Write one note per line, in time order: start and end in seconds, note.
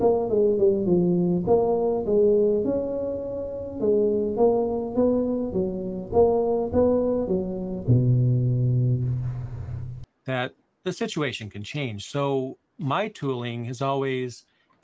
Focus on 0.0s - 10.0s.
0.00 0.29 A#3
0.29 0.58 G#3
0.58 0.86 G3
0.86 1.44 F3
1.46 2.05 A#3
2.06 2.64 G#3
2.64 3.80 C#4
3.80 4.37 G#3
4.37 4.95 A#3
4.95 5.52 B3
5.52 6.11 F#3
6.12 6.71 A#3
6.72 7.27 B3
7.27 7.86 F#3
7.87 9.04 B2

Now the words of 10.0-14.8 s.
that the situation can change. So, my tooling has always,